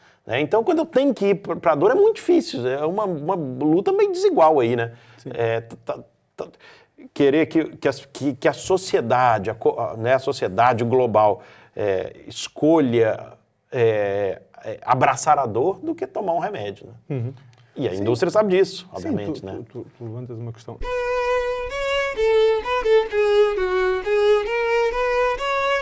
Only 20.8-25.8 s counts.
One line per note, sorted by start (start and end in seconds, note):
20.83 21.69 B4
21.69 22.15 C#5
22.16 22.62 A4
22.64 22.83 B4
22.83 23.06 A4
23.10 23.56 G#4
23.56 24.02 F#4
24.04 24.46 G#4
24.46 24.91 A#4
24.91 25.37 B4
25.38 25.82 C#5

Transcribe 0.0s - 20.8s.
né? Então, quando eu tenho que ir para a dor, é muito difícil, é uma, uma luta meio desigual aí, né? É, tá- tá- querer que, que, as- que- que a sociedade, a, a- né, a sociedade global é, escolha é, abraçar a dor do que tomar um remédio. Né? E a indústria sabe disso, obviamente. Sim, tu, né? tu- tu- tu levantas uma questão.